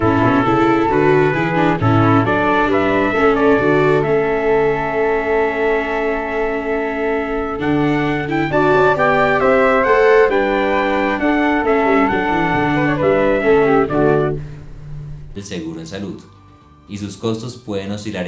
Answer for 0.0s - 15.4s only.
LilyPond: <<
  \new Staff \with { instrumentName = "trumpet" } { \time 4/4 \tempo 4 = 134 a'2 b'2 | a'4 d''4 e''4. d''8~ | d''4 e''2.~ | e''1~ |
e''4 fis''4. g''8 a''4 | g''4 e''4 fis''4 g''4~ | g''4 fis''4 e''4 fis''4~ | fis''4 e''2 d''4 | }
  \new Staff \with { instrumentName = "flute" } { \time 4/4 e'4 a'2 gis'4 | e'4 a'4 b'4 a'4~ | a'1~ | a'1~ |
a'2. d''4~ | d''4 c''2 b'4~ | b'4 a'2.~ | a'8 b'16 cis''16 b'4 a'8 g'8 fis'4 | }
  \new Staff \with { instrumentName = "viola" } { \time 4/4 cis'4 e'4 fis'4 e'8 d'8 | cis'4 d'2 cis'4 | fis'4 cis'2.~ | cis'1~ |
cis'4 d'4. e'8 fis'4 | g'2 a'4 d'4~ | d'2 cis'4 d'4~ | d'2 cis'4 a4 | }
  \new Staff \with { instrumentName = "tuba" } { \time 4/4 a,8 b,8 cis4 d4 e4 | a,4 fis4 g4 a4 | d4 a2.~ | a1~ |
a4 d2 d'8 cis'8 | b4 c'4 a4 g4~ | g4 d'4 a8 g8 fis8 e8 | d4 g4 a4 d4 | }
>>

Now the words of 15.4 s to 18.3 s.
el seguro en salud y sus costos pueden oscilar